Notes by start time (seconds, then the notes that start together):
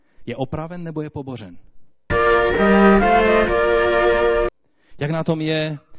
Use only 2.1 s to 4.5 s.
2.10 A#3 F4 A#4 D5
2.56 G3 G4 D#5
2.99 A3 F4 C5 F5
3.24 D#5
3.47 A#3 A#4 D5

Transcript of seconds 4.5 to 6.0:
Jak na tom je